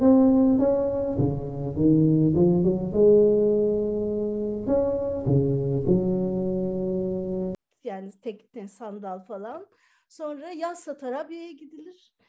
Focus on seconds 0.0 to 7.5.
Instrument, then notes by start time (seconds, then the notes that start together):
tuba
0.00 C4
0.59 C#4
1.18 C#3
1.76 D#3
2.35 F3
2.63 F#3
2.92 G#3
4.66 C#4
5.26 C#3
5.86 F#3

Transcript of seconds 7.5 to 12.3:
Yani tekne, sandal falan. Sonra yazsa Tarabya'ya gidilir.